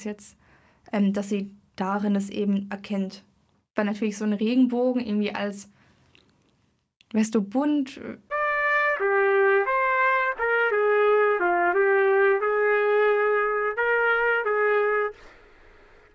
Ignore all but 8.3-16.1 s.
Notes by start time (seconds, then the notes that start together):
8.30 D5
9.00 G4
9.65 C5
10.39 A#4
10.71 G#4
11.40 F4
11.74 G4
12.40 G#4
13.76 A#4
14.45 G#4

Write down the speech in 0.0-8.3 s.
jetzt, ähm, dass sie darin es eben erkennt. Weil natürlich so ein Regenbogen irgendwie als, weißt du, bunt,